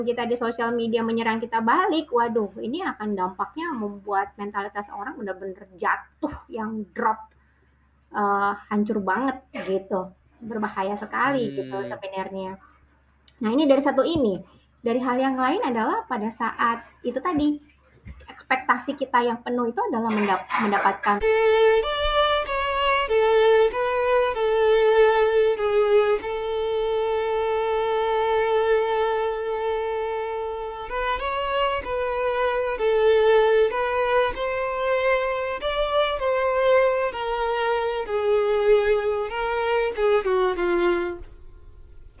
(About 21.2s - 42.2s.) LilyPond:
\new Staff \with { instrumentName = "violin" } { \time 4/4 \tempo 4 = 96 a'4 d''4 cis''4 a'4 | b'4 a'2 gis'4 | a'1~ | a'2.~ a'8 b'8 |
cis''4 b'4. a'4. | b'4 c''2 d''4 | c''4. ais'4. gis'4~ | gis'4 ais'4 gis'8 fis'8 f'4 | }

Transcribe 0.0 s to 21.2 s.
kita di sosial media menyerang kita balik, waduh, ini akan dampaknya membuat mentalitas orang benar-benar jatuh yang drop uh, hancur banget gitu. Berbahaya sekali hmm. gitu sebenarnya. Nah ini dari satu ini. Dari hal yang lain adalah pada saat itu tadi ekspektasi kita yang penuh itu adalah mendapatkan